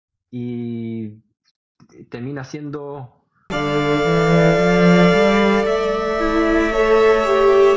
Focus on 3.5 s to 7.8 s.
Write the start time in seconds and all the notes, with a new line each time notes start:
3.50 D3 A4 D5 F5
4.04 E3
4.58 F3
5.13 G3
5.64 A3 E5
6.18 E4
6.72 A4 C#5
7.24 G4